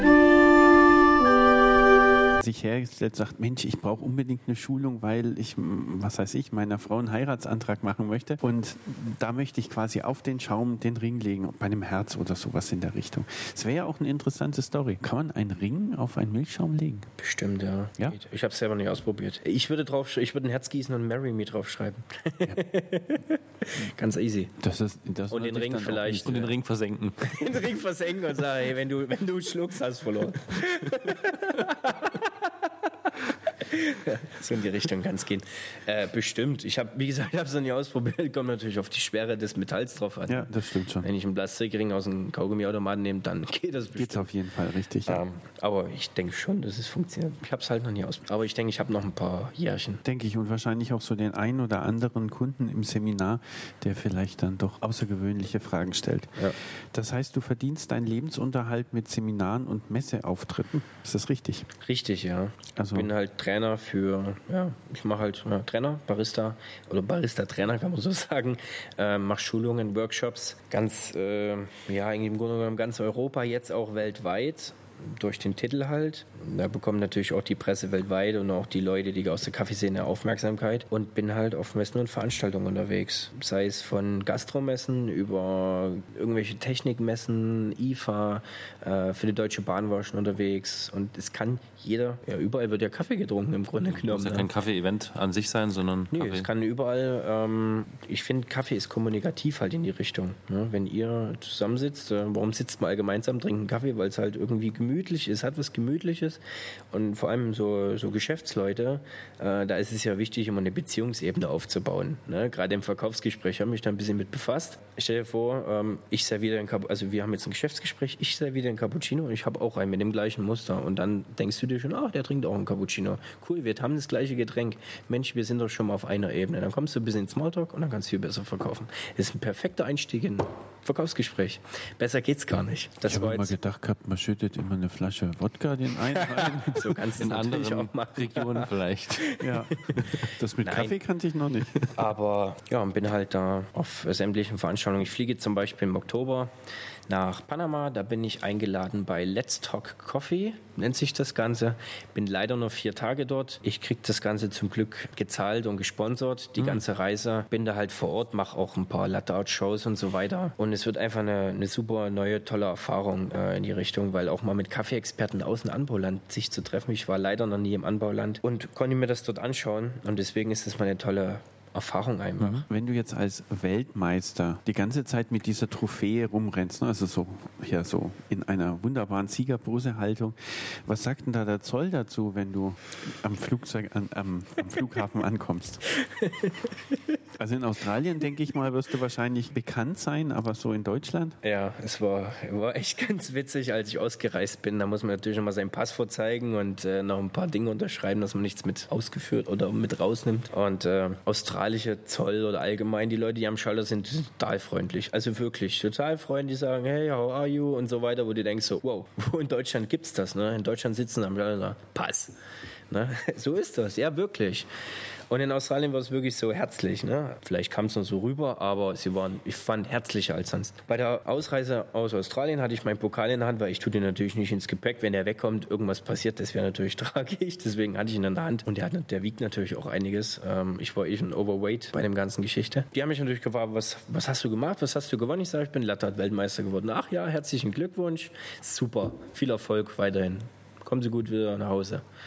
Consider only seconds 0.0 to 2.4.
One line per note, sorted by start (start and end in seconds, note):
0.00 1.19 D4
0.00 1.22 F4
0.00 2.41 D5
0.00 1.22 A5
1.19 2.39 B3
1.19 2.41 G5
1.25 2.41 G4